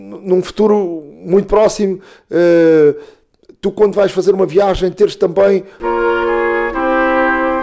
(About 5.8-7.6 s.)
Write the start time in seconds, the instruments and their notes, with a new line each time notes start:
5.80 bassoon A#3, clarinet F4, oboe A#4, flute C#5
6.27 oboe G#4
6.70 bassoon C4, clarinet E4, oboe G4, flute C5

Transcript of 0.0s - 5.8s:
num futuro muito próximo tu quando vais fazer uma viagem teres também